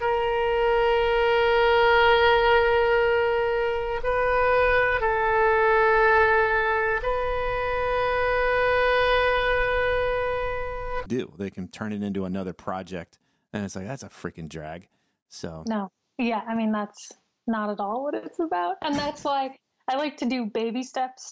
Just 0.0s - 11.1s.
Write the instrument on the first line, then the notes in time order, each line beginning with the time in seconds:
oboe
0.00 A#4
4.03 B4
5.00 A4
7.02 B4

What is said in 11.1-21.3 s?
do. They can turn it into another project, and it's like that's a freaking drag. So no, yeah, I mean that's not at all what it's about, and that's why I like to do baby steps